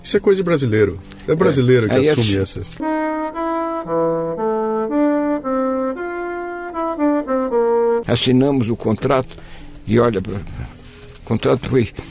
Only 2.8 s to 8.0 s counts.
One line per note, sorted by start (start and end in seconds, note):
2.80 3.32 D#4
3.33 3.85 E4
3.85 4.36 E3
4.36 4.88 A3
4.88 5.40 D4
5.43 5.95 C4
5.95 6.72 F4
6.72 6.97 E4
6.97 7.23 D4
7.26 7.50 C4
7.50 8.02 A#3